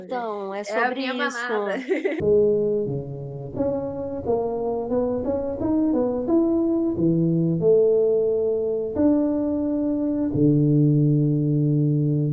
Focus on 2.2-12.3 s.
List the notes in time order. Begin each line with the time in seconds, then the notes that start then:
2.20 G#3
2.86 C#3
3.55 C#4
4.26 A#3
4.89 B3
5.24 C#4
5.60 D#4
5.93 B3
6.27 E4
6.97 E3
7.60 A3
8.95 D4
10.33 D3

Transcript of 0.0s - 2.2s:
Né? Então, né? é sobre é a minha isso. manada.